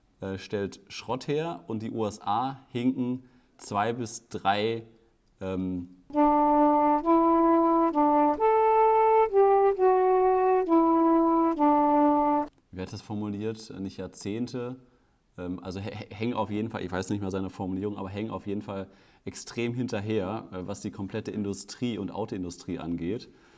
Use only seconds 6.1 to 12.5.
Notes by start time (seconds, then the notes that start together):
6.10 D4
7.01 E4
7.91 D4
8.37 A4
9.28 G4
9.74 F#4
10.63 E4
11.54 D4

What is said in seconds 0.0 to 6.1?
äh, stellt Schrott her und die USA hinken zwei bis drei, ähm,